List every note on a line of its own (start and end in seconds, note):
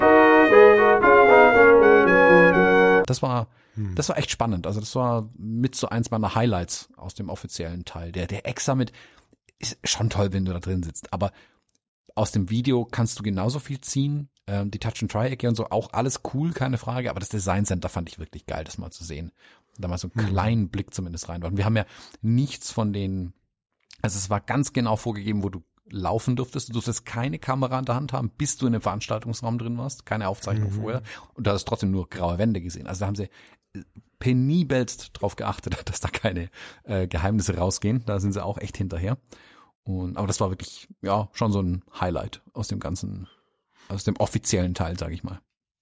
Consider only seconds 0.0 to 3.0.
0.00 0.48 D#4
0.00 0.50 F#4
0.00 0.49 A#4
0.00 0.99 D#5
0.48 0.99 G#3
0.48 0.77 G#4
0.48 0.74 B4
0.77 1.01 F#4
0.77 1.03 A#4
1.01 1.28 C#4
1.01 1.26 F4
1.01 1.51 G#4
1.01 1.77 F5
1.28 1.53 B3
1.28 1.53 D#4
1.51 1.78 A#3
1.51 3.05 C#4
1.51 2.02 A#4
1.78 2.04 G#3
1.78 2.06 F#5
2.04 2.27 F#3
2.04 2.55 B4
2.04 2.52 G#5
2.27 2.52 F3
2.52 3.04 F#3
2.52 3.05 A#4
2.52 3.03 F#5